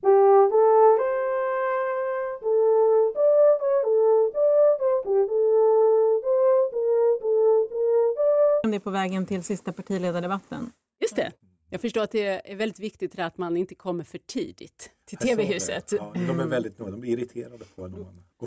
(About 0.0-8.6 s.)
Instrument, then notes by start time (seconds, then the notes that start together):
horn
0.03 G4
0.50 A4
0.97 C5
2.42 A4
3.15 D5
3.59 C#5
3.83 A4
4.34 D5
4.79 C5
5.05 G4
5.27 A4
6.23 C5
6.72 A#4
7.20 A4
7.70 A#4
8.16 D5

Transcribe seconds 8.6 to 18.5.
om det på vägen till sista partiledardebatten. Just det. Jag förstår att det är väldigt viktigt att man inte kommer för tidigt till tv-huset. Ja, de är väldigt noga. De blir irriterade på om man går